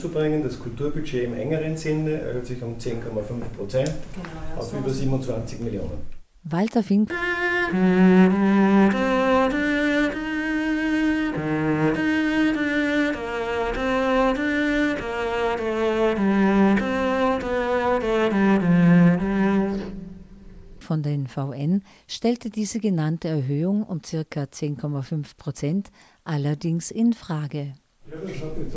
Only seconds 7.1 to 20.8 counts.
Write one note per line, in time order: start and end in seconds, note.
7.10 7.71 F4
7.71 8.31 F#3
8.31 8.91 G3
8.92 9.51 C4
9.51 10.11 D4
10.12 11.33 D#4
11.36 11.95 D#3
11.95 12.54 D#4
12.54 13.13 D4
13.13 13.74 A#3
13.75 14.36 C4
14.36 14.96 D4
14.99 15.58 A#3
15.58 16.16 A3
16.16 16.77 G3
16.80 17.40 C4
17.41 18.01 B3
18.01 18.31 A3
18.31 18.60 G3
18.60 19.18 F3
19.18 19.79 G3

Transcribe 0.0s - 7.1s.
zu bringen, das Kulturbudget im engeren Sinne erhöht sich um 10,5 Prozent genau, ja, auf so über 27 Millionen. Walter Fink